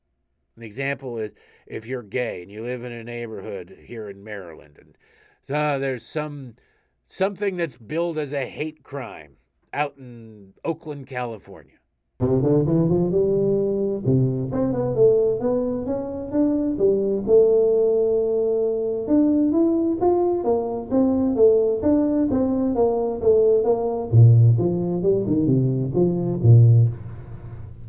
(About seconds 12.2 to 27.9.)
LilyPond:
\new Staff \with { instrumentName = "tuba" } { \time 4/4 \tempo 4 = 131 c8 d8 e8 f8 g2 | c4 c'8 b8 a4 b4 | cis'4 d'4 g4 a4~ | a2. d'4 |
e'4 f'4 ais4 c'4 | a4 d'4 c'4 ais4 | a4 ais4 ais,4 f4 | g8 dis8 c4 f4 ais,4 | }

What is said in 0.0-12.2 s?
An example is if you're gay and you live in a neighborhood here in Maryland and uh, there's some something that's billed as a hate crime out in Oakland, California.